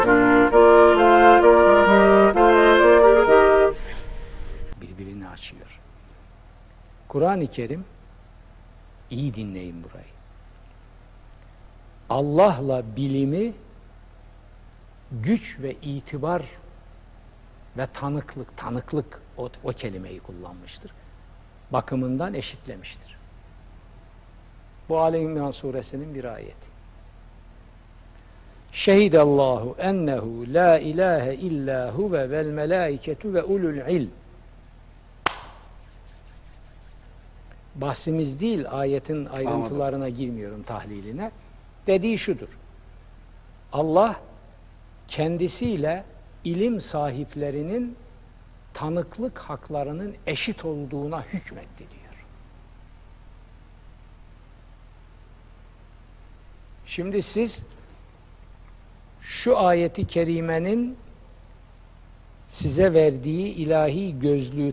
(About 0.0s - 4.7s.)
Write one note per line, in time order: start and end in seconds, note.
0.00 0.46 A#2
0.00 0.50 D4
0.00 0.51 F4
0.00 0.49 A#4
0.51 0.93 A#3
0.51 1.87 F4
0.51 0.96 A#4
0.51 0.97 D5
0.93 1.39 A3
0.93 1.41 C5
0.93 1.41 F5
1.41 1.64 A#3
1.41 2.33 A#4
1.41 1.87 D5
1.66 1.85 G#3
1.85 2.31 G3
1.85 2.32 G4
1.85 2.33 D#5
2.32 2.80 A3
2.32 3.01 F4
2.32 3.01 C5
2.32 2.53 F5
2.53 2.76 D#5
2.77 3.26 A#3
2.77 3.23 D5
3.01 3.14 G4
3.01 3.70 A#4
3.14 3.25 G#4
3.25 3.72 D#3
3.25 3.73 G4
3.25 3.71 D#5